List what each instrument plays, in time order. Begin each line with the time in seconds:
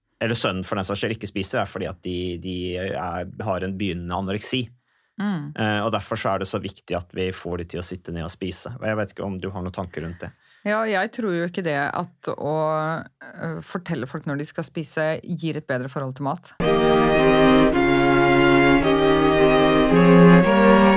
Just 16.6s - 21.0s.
16.60 cello D#3, viola A#3, violin G4 D#5
17.17 viola C4
17.72 cello C#3, viola C#4, violin F4 F5
18.80 cello D#3, violin G4 D#5
19.36 viola C4
19.88 cello F3, violin G#4 C#5
20.44 cello G3, viola A#3, violin A#4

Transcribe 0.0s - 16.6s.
eller sønnen for den saks skyld, ikke spiser, er fordi at de, de er, har en begynnende anoreksi. Eh, og Derfor så er det så viktig at vi får de til å sitte ned og spise. Og Jeg vet ikke om du har noen tanker rundt det? Ja, jeg tror jo ikke det at å øh, fortelle folk når de skal spise, gir et bedre forhold til mat.